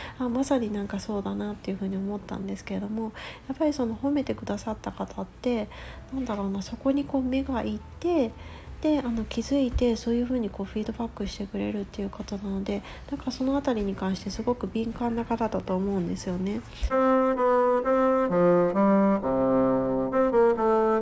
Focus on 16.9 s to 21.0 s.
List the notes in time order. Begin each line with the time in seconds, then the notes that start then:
16.90 C4
17.36 B3
17.83 C4
18.29 F3
18.73 G3
19.21 C3
20.11 C4
20.31 A#3
20.56 A3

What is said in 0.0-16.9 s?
あまさになんかそうだなっていうふうに思ったんですけれどもやっぱりその褒めてくださった方ってなんだろうなそこにこう目がいってであの気づいてそういうふうにこうフィードバックしてくれるっていう方なのでなんかその辺りに関してすごく敏感な方だと思うんですよね。